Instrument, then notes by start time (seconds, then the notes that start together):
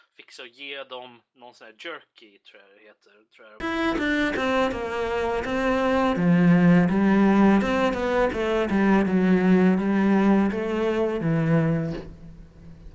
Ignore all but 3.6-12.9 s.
cello
3.60 E4
3.98 D4
4.36 C4
4.71 A#3
5.44 C4
6.16 F3
6.89 G3
7.61 C4
7.93 B3
8.33 A3
8.70 G3
9.05 F#3
9.78 G3
10.50 A3
11.20 E3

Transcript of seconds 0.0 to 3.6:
fixa och ge dem någon sån här jerky tror jag det heter tror jag det